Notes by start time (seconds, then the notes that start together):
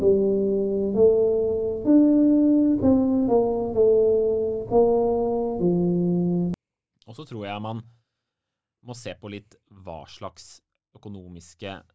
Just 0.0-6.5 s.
0.00 G3
0.94 A3
1.84 D4
2.81 C4
3.28 A#3
3.73 A3
4.70 A#3
5.59 F3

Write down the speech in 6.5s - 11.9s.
Og så tror jeg man må se på litt hva slags økonomiske